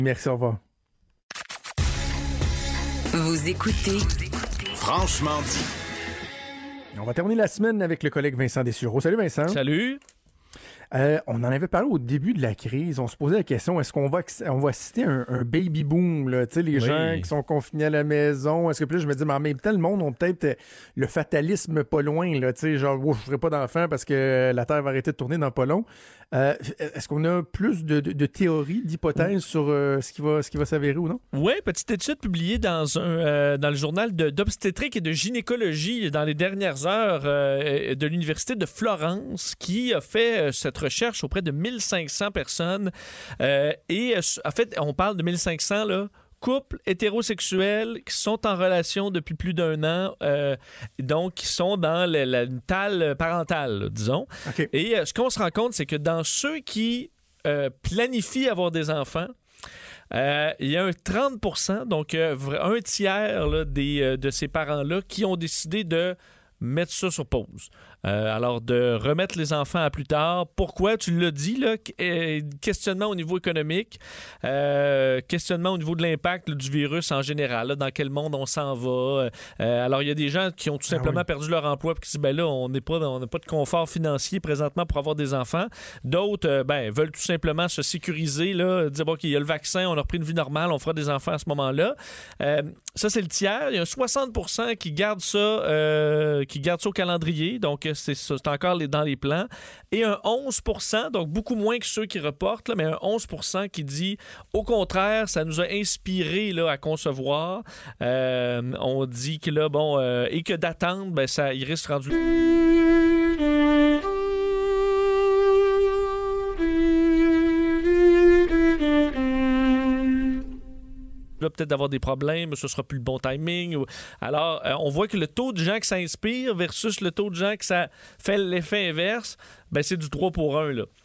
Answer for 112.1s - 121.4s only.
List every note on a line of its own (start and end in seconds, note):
112.10 113.38 E4
113.38 114.01 D4
114.01 116.57 G4
116.58 117.83 E4
117.83 118.47 F4
118.49 118.79 E4
118.79 119.11 D4
119.14 120.42 C4